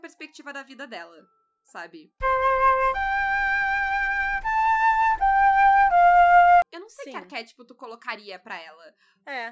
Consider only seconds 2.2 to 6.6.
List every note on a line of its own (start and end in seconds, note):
2.21 2.93 C5
2.93 4.42 G5
4.43 5.17 A5
5.19 5.90 G5
5.90 6.62 F5